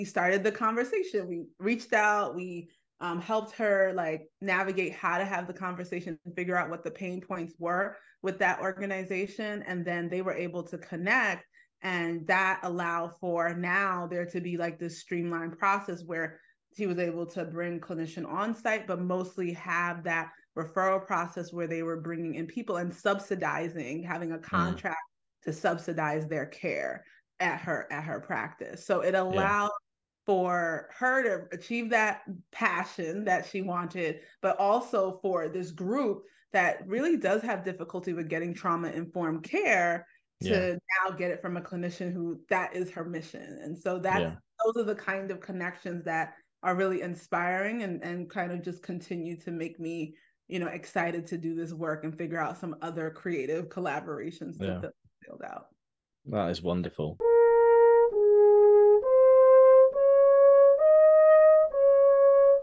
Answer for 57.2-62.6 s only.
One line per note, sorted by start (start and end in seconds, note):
57.20 58.10 A#4
58.12 59.01 G#4
59.02 59.92 C5
59.92 60.78 C#5
60.78 61.67 D#5
61.70 62.60 C#5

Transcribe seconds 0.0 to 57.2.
started the conversation we reached out we um, helped her like navigate how to have the conversation and figure out what the pain points were with that organization and then they were able to connect and that allowed for now there to be like this streamlined process where she was able to bring clinician on site but mostly have that referral process where they were bringing in people and subsidizing having a mm. contract mm. to subsidize their care at her at her practice so it allowed yeah for her to achieve that passion that she wanted, but also for this group that really does have difficulty with getting trauma informed care to yeah. now get it from a clinician who that is her mission. And so that yeah. those are the kind of connections that are really inspiring and, and kind of just continue to make me, you know, excited to do this work and figure out some other creative collaborations yeah. to build out. That is wonderful.